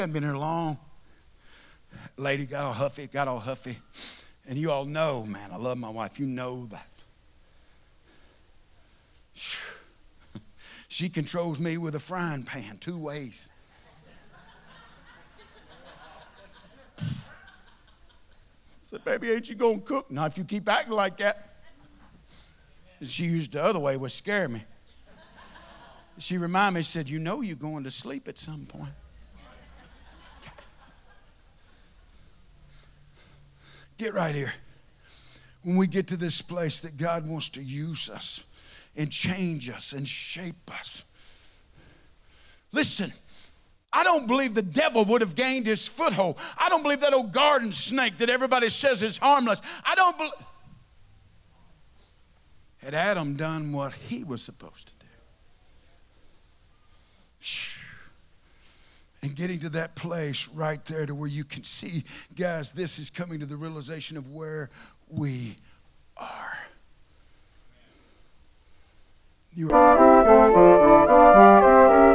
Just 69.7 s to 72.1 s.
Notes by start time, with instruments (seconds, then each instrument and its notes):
69.70 bassoon B3, saxophone D4, flute D5 F5
69.94 bassoon C4, saxophone E4, flute G4 E5
70.24 bassoon A3, saxophone C4, flute A4
70.51 bassoon F3, saxophone F4, flute D5
70.78 bassoon D3, saxophone E4
71.06 bassoon B3, saxophone D4, flute D5 F5
71.33 bassoon G3, saxophone G4
71.61 bassoon C4, flute C5 E5
71.88 bassoon C#4, flute A#4